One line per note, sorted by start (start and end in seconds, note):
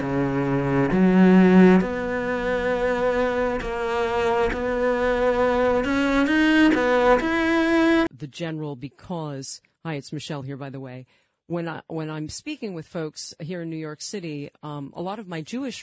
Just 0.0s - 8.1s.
0.00 0.90 C#3
0.91 1.81 F#3
1.81 3.60 B3
3.60 4.50 A#3
4.53 5.84 B3
5.84 6.26 C#4
6.26 6.71 D#4
6.74 7.19 B3
7.20 8.07 E4